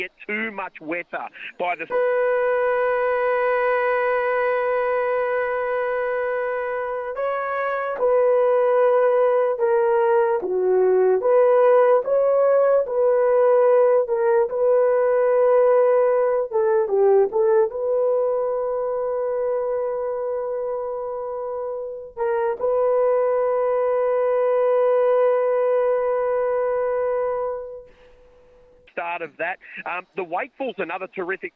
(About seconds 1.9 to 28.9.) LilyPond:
\new Staff \with { instrumentName = "horn" } { \time 4/4 \tempo 4 = 74 b'1~ | b'2~ b'8 cis''4 b'8~ | b'4. ais'4 fis'4 b'8~ | b'8 cis''4 b'4. ais'8 b'8~ |
b'2 a'8 g'8 a'8 b'8~ | b'1~ | b'4 ais'8 b'2~ b'8~ | b'1 | }